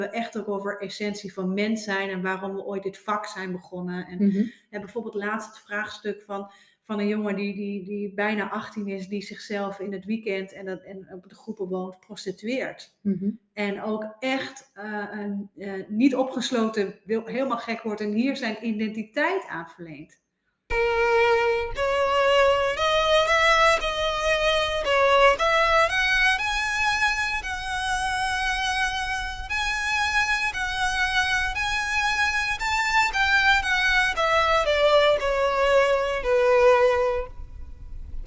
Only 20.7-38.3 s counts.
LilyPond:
\new Staff \with { instrumentName = "violin" } { \time 4/4 \tempo 4 = 116 ais'2 cis''2 | dis''4 e''4 dis''2 | cis''4 e''4 fis''4 gis''4~ | gis''4 fis''2.~ |
fis''4 gis''2 fis''4~ | fis''4 gis''2 a''4 | g''4 fis''4 e''4 d''4 | cis''2 b'2 | }